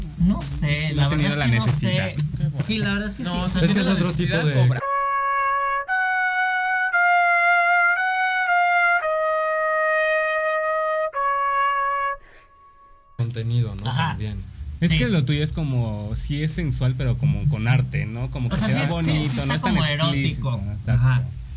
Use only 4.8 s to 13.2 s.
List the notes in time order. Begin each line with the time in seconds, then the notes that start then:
4.80 C#5
5.87 F#5
6.92 F5
7.96 F#5
8.47 F5
9.01 D#5
11.13 C#5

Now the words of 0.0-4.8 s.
No sé, No la ha verdad tenido es la que no necesidad. sé. Sí, la verdad es que No, sí. Es que es la otro tipo de cobra.